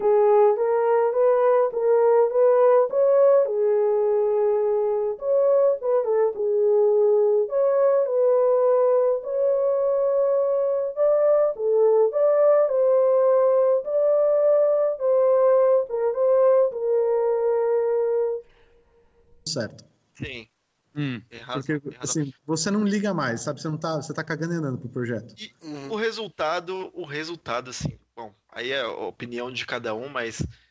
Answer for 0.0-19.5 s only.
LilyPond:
\new Staff \with { instrumentName = "horn" } { \time 4/4 \tempo 4 = 104 gis'4 ais'4 b'4 ais'4 | b'4 cis''4 gis'2~ | gis'4 cis''4 b'8 a'8 gis'4~ | gis'4 cis''4 b'2 |
cis''2. d''4 | a'4 d''4 c''2 | d''2 c''4. ais'8 | c''4 ais'2. | }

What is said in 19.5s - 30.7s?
certo. Sim. Hum. Porque, assim, você não liga mais, sabe? Você não tá, você tá cagando e andando pro projeto. E uhum. o resultado, o resultado, assim, bom, aí é a opinião de cada um, mas